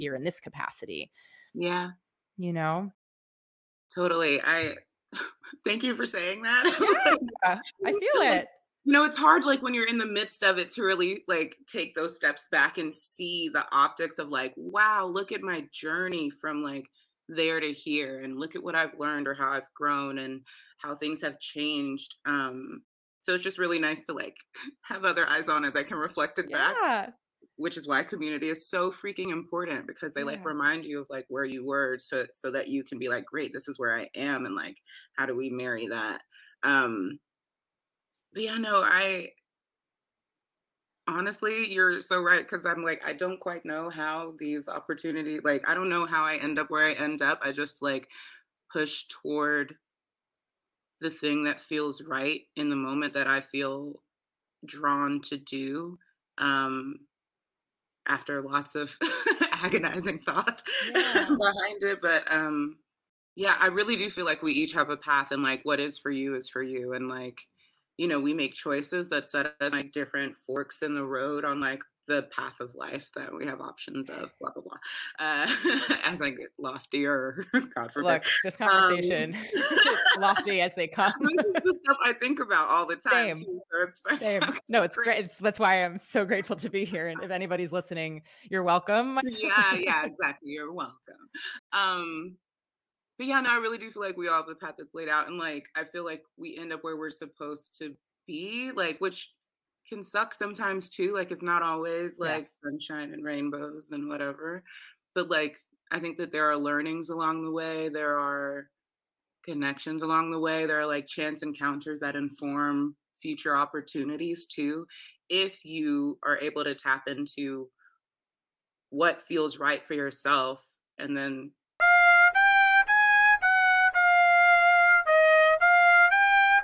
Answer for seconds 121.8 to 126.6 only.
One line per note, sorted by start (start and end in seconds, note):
121.80 122.32 F5
122.33 122.86 G5
122.86 123.38 G#5
123.41 123.93 F#5
123.93 125.06 F5
125.06 125.58 D#5
125.60 126.10 F5
126.10 126.62 G5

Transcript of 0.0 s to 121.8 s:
here in this capacity. Yeah. You know? Totally. I thank you for saying that. yeah, I feel it. You know, it's hard like when you're in the midst of it to really like take those steps back and see the optics of like, wow, look at my journey from like there to here and look at what I've learned or how I've grown and how things have changed. Um so it's just really nice to like have other eyes on it that can reflect it yeah. back which is why community is so freaking important because they yeah. like remind you of like where you were so so that you can be like great this is where i am and like how do we marry that um but yeah no i honestly you're so right because i'm like i don't quite know how these opportunities like i don't know how i end up where i end up i just like push toward the thing that feels right in the moment that i feel drawn to do um after lots of agonizing thought yeah. behind it. But um, yeah, I really do feel like we each have a path, and like what is for you is for you, and like you know we make choices that set us like different forks in the road on like the path of life that we have options of, blah blah blah. Uh, as I get loftier, God forbid. Look, this conversation, um, it's lofty as they come. this is the stuff I think about all the time. Same. Too, so Same. No, it's great. It's, that's why I'm so grateful to be here. And if anybody's listening, you're welcome. yeah, yeah, exactly. You're welcome. Um, but yeah, no, I really do feel like we all have the path that's laid out, and like I feel like we end up where we're supposed to be, like which can suck sometimes too. Like it's not always like yeah. sunshine and rainbows and whatever. But like I think that there are learnings along the way. There are connections along the way. There are like chance encounters that inform future opportunities too. If you are able to tap into what feels right for yourself and then